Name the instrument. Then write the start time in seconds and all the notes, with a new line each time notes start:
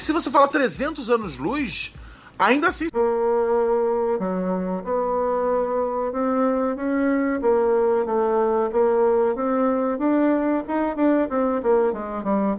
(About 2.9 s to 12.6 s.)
bassoon
2.93 A#3
4.19 F#3
4.84 B3
6.12 C4
6.76 C#4
7.41 A#3
8.05 A3
8.72 A#3
9.35 C4
9.98 D4
10.67 D#4
10.96 D4
11.29 C4
11.63 A#3
11.92 G#3
12.23 G3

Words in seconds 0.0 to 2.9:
se você fala 300 anos-luz, ainda assim